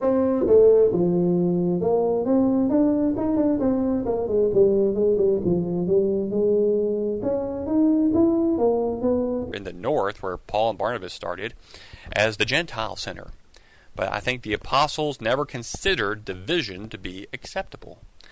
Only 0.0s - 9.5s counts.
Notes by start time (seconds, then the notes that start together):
0.01 C4
0.46 A3
0.92 F3
1.80 A#3
2.25 C4
2.69 D4
3.16 D#4
3.36 D4
3.59 C4
4.05 A#3
4.27 G#3
4.53 G3
4.94 G#3
5.17 G3
5.44 F3
5.87 G3
6.30 G#3
7.22 C#4
7.66 D#4
8.14 E4
8.57 A#3
9.01 B3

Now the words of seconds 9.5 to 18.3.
in the north, where Paul and Barnabas started, as the Gentile center. But I think the apostles never considered division to be acceptable.